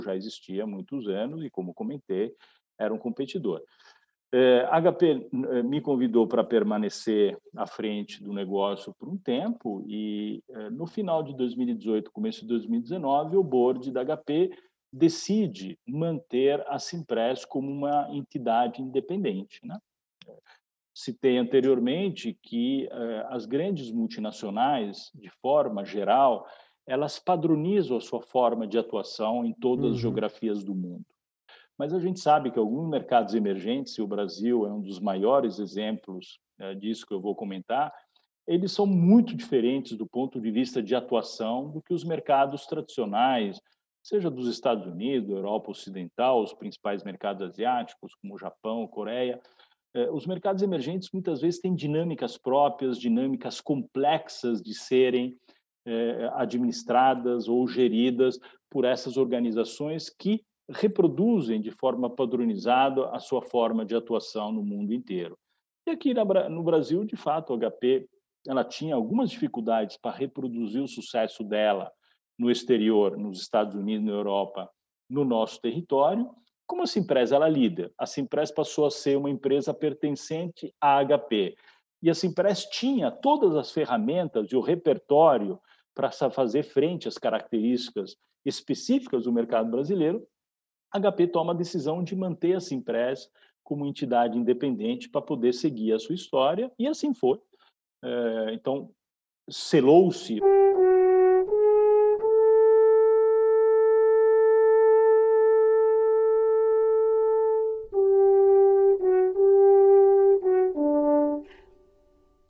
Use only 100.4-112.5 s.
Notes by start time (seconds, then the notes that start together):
100.40 G4
100.74 F#4
101.47 G#4
102.20 A4
107.92 G4
108.99 F#4
109.34 G4
110.41 F#4
110.74 D4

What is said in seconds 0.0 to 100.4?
já existia há muitos anos e, como comentei, era um competidor. É, a HP me convidou para permanecer à frente do negócio por um tempo e no final de 2018, começo de 2019, o board da HP decide manter a Simpress como uma entidade independente. Né? Citei anteriormente que eh, as grandes multinacionais, de forma geral, elas padronizam a sua forma de atuação em todas uhum. as geografias do mundo. Mas a gente sabe que alguns mercados emergentes, e o Brasil é um dos maiores exemplos eh, disso que eu vou comentar, eles são muito diferentes do ponto de vista de atuação do que os mercados tradicionais, seja dos Estados Unidos, Europa Ocidental, os principais mercados asiáticos, como Japão, Coreia. Eh, os mercados emergentes muitas vezes têm dinâmicas próprias, dinâmicas complexas de serem eh, administradas ou geridas por essas organizações que reproduzem de forma padronizada a sua forma de atuação no mundo inteiro. E aqui no Brasil, de fato, a HP ela tinha algumas dificuldades para reproduzir o sucesso dela no exterior, nos Estados Unidos, na Europa, no nosso território. Como a Simpress ela líder, a Simpress passou a ser uma empresa pertencente à HP. E a Simpress tinha todas as ferramentas e o repertório para fazer frente às características específicas do mercado brasileiro. A HP toma a decisão de manter a Simpress como entidade independente para poder seguir a sua história, e assim foi. É, então, selou-se